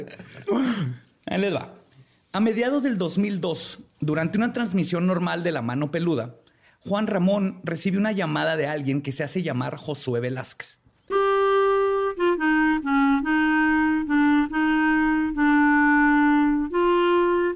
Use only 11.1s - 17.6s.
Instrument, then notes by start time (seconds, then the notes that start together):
clarinet
11.10 G4
12.16 F4
12.37 D#4
12.82 C#4
13.22 D#4
14.05 D4
14.50 D#4
15.33 D4
16.70 F4